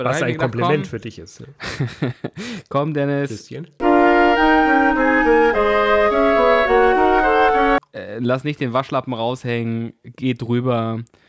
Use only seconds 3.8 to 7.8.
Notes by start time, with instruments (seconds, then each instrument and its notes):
3.80 bassoon D4, clarinet F4, oboe A#4, flute F5
4.35 clarinet D#4, bassoon D#4, flute G5
4.65 bassoon C#4
4.94 bassoon C4, oboe G#4, flute G#5
5.24 bassoon A#3, oboe A#4
5.50 bassoon G#3, clarinet G#4, oboe C5, flute D#5
6.10 bassoon C#4, oboe C#5, flute E5
6.35 bassoon B3
6.64 bassoon A#3, clarinet F#4, flute F#5
6.94 bassoon D#4, oboe A#4
7.22 clarinet A4, oboe C5
7.53 bassoon C#4, oboe C#5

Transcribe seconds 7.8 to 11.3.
äh, lass nicht den Waschlappen raushängen, geh drüber